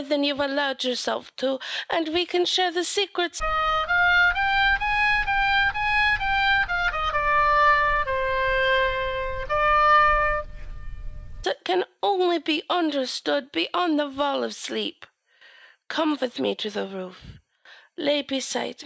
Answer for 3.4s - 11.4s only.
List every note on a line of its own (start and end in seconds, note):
3.40 3.87 D#5
3.87 4.34 F5
4.34 4.79 G5
4.79 5.26 G#5
5.26 5.73 G5
5.74 6.19 G#5
6.19 6.66 G5
6.68 6.91 F5
6.92 7.12 D#5
7.12 8.05 D5
8.05 9.46 C5
9.49 10.42 D5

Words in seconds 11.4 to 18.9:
that can only be understood beyond the wall of sleep. Come with me to the roof. Lay beside